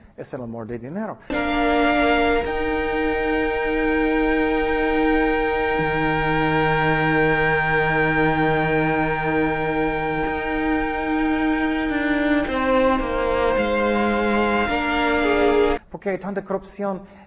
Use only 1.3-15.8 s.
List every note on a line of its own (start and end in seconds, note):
1.30 2.44 A#3
1.30 2.41 D4
1.30 12.44 A#4
1.30 2.44 F5
2.45 5.78 D#4
2.45 14.68 D#4
2.45 13.56 G5
5.78 10.23 D#3
10.25 11.89 D#4
11.89 12.45 D4
12.47 13.00 C4
12.47 14.68 C5
13.00 13.55 A#3
13.56 14.67 G#3
13.56 15.77 F5
14.68 15.77 A#3
14.68 15.77 D4
14.68 15.22 A#4
15.22 15.77 G#4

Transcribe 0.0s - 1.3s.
Es el amor de dinero.